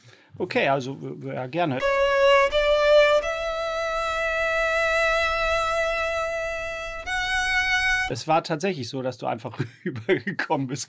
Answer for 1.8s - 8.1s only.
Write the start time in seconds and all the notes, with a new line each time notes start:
1.80 C#5
2.51 D5
3.22 E5
7.05 F#5